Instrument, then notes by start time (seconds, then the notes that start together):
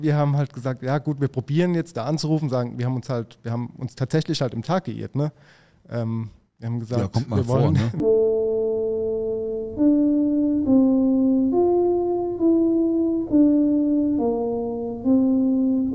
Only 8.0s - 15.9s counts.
tuba
8.00 A3
9.76 D4
10.66 C4
11.52 F4
12.38 E4
13.30 D4
14.18 A#3
15.04 C4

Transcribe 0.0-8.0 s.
Wir haben halt gesagt, ja gut, wir probieren jetzt da anzurufen, sagen, wir haben uns halt, wir haben uns tatsächlich halt im Tag geirrt, ne? Ähm, wir haben gesagt, Ja, wir wollen, vor, ne?